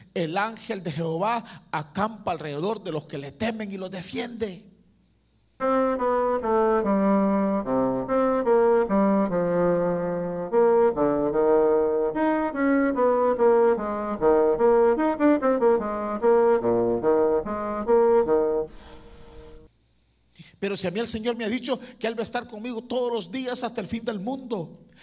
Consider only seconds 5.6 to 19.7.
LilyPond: \new Staff \with { instrumentName = "bassoon" } { \time 4/4 \tempo 4 = 147 c'4 b4 a4 g4~ | g4 c4 c'4 ais4 | g4 f2. | ais4 d4 dis2 |
dis'4 cis'4 b4 ais4 | gis4 dis4 ais4 dis'8 d'8 | c'8 ais8 gis4 ais4 ais,4 | dis4 gis4 ais4 dis4 | }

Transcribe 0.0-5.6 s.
el ángel de Jehová acampa alrededor de los que le temen y los defiende.